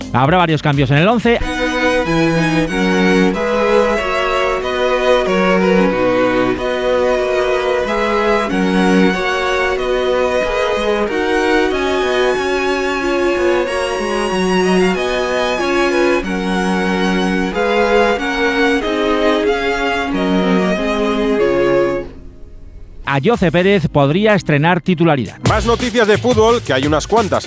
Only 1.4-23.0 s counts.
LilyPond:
<<
  \new Staff \with { instrumentName = "violin" } { \time 4/4 \tempo 4 = 93 fis''4 gis''4 fis''4 e''4~ | e''4 dis''4 cis''8 b'4. | dis''2 e''4 fis''4~ | fis''4 dis''2 fis''4 |
gis''2. ais''4~ | ais''4 gis''2 fis''4~ | fis''4 f''4 fis''4 dis''4 | f''4 dis''2 cis''4 | }
  \new Staff \with { instrumentName = "violin" } { \time 4/4 b'2 ais'4 b'4 | cis''4 b'4 ais'4 fis'4 | b'2. ais'4 | cis''4 b'2 ais'4 |
dis''4 cis''2.~ | cis''8 dis''16 f''16 dis''4 cis''8 b'8 ais'4~ | ais'4 b'4 ais'4 gis'4~ | gis'4 ais'4 gis'2 | }
  \new Staff \with { instrumentName = "viola" } { \time 4/4 dis'4 e'8 dis'8 cis'4 gis'4 | fis'2~ fis'8. cis'16 dis'4 | fis'2 gis'4 cis'4 | fis'2 gis'4 fis'4~ |
fis'2 f'4 fis'4~ | fis'2 f'4 cis'4~ | cis'4 gis'4 cis'4 dis'4 | cis'4. c'16 ais16 c'4 f'4 | }
  \new Staff \with { instrumentName = "cello" } { \time 4/4 b4 e4 fis4 gis4 | ais4 b4 fis4 b,4 | b4 ais4 gis4 fis4 | ais4 b4 ais8 gis8 dis'4 |
cis'8 b8 cis'4. b8 ais8 gis8 | fis4 b4 cis'4 fis4~ | fis4 gis4 ais4 c'4 | cis'4 fis4 gis4 cis4 | }
>>